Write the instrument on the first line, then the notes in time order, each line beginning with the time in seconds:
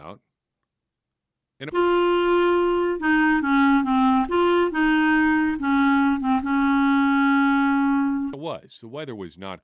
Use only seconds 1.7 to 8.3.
clarinet
1.72 F4
3.00 D#4
3.41 C#4
3.83 C4
4.28 F4
4.71 D#4
5.59 C#4
6.20 C4
6.42 C#4